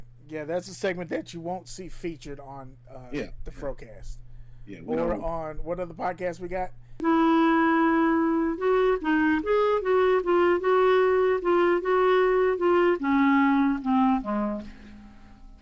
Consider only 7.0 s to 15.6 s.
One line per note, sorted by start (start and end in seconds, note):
7.00 8.57 E4
8.57 8.97 F#4
9.01 9.41 D#4
9.43 9.81 G#4
9.81 10.21 F#4
10.23 10.60 F4
10.60 11.40 F#4
11.41 11.81 F4
11.81 12.57 F#4
12.57 12.97 F4
12.99 13.79 C#4
13.81 14.21 C4
14.21 14.61 G#3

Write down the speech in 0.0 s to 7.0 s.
yeah, that's a segment that you won't see featured on uh, Yeah. the Frocast yeah, or don't- on what other podcast we got.